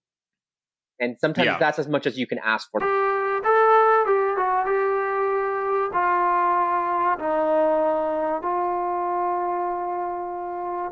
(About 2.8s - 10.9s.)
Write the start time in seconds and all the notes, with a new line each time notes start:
2.80 G4
3.43 A4
4.06 G4
4.36 F#4
4.65 G4
5.93 F4
7.18 D#4
8.41 F4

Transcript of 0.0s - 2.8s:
And sometimes yeah. that's as much as you can ask for.